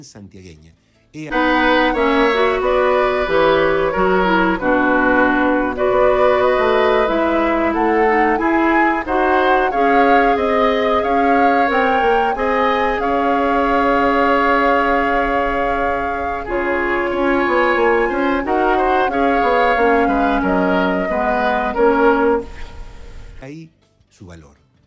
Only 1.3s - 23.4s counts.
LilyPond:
<<
  \new Staff \with { instrumentName = "flute" } { \time 4/4 \tempo 4 = 91 fis''4 e''4 d''4 cis''4~ | cis''4 b'4.~ b'16 d''4 dis''16~ | dis''8. e''4 fis''4 gis''4 fis''16~ | fis''8. f''4 dis''4 f''4 g''16~ |
g''8. gis''4 f''2~ f''16~ | f''2. cis''4 | gis''2 fis''4 f''4~ | f''4 dis''2 cis''4 | }
  \new Staff \with { instrumentName = "oboe" } { \time 4/4 b'4 cis''4 b'2 | ais'4 fis'4.~ fis'16 b'4~ b'16~ | b'4.~ b'16 a'4 gis'4 c''16~ | c''8. cis''4 dis''4 cis''4~ cis''16~ |
cis''8. dis''4 cis''2~ cis''16~ | cis''2. gis'4 | cis''4. c''8 ais'8 c''8 cis''4~ | cis''8 b'8 ais'4 b'4 ais'4 | }
  \new Staff \with { instrumentName = "clarinet" } { \time 4/4 dis'4 cis'8 fis'4. g'4 | fis'8 e'8 d'4.~ d'16 fis'4~ fis'16~ | fis'8. e'4. dis'8 e'4 fis'16~ | fis'8. gis'2. ais'16~ |
ais'8. gis'2.~ gis'16~ | gis'2. f'4~ | f'2 fis'4 gis'4 | cis'2 b4 cis'4 | }
  \new Staff \with { instrumentName = "bassoon" } { \time 4/4 b4 ais4 b4 e4 | fis4 b,2 b4 | a8. gis4 a4 e'4 dis'16~ | dis'8. cis'4 c'4 cis'4 c'16~ |
c'16 ais8 c'4 cis'2~ cis'16~ | cis'2. cis4 | cis'8 b8 ais8 cis'8 dis'4 cis'8 b8 | ais8 gis8 fis4 gis4 ais4 | }
>>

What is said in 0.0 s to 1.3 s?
santiagueña. He